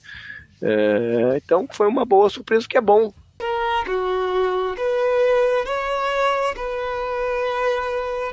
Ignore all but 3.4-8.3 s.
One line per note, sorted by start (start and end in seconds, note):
3.40 3.85 A#4
3.86 4.76 F#4
4.77 5.65 B4
5.65 6.55 C#5
6.56 8.32 B4